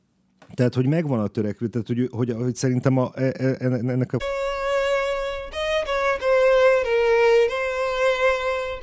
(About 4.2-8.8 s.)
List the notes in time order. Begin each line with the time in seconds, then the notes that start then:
4.20 C#5
5.52 D#5
5.85 C#5
6.20 C5
6.84 A#4
7.48 C5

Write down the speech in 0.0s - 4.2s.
tehát, hogy megvan a törekvő, tehát, hogy, hogy, hogy szerintem a, e, e, ennek a